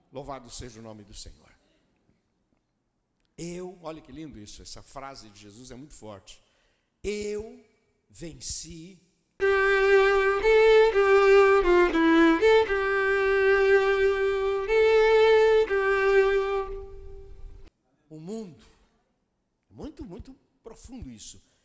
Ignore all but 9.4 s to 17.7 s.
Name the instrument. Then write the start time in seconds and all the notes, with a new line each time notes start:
violin
9.40 G4
10.42 A4
10.93 G4
11.64 F4
11.93 E4
12.40 A4
12.67 G4
14.67 A4
15.68 G4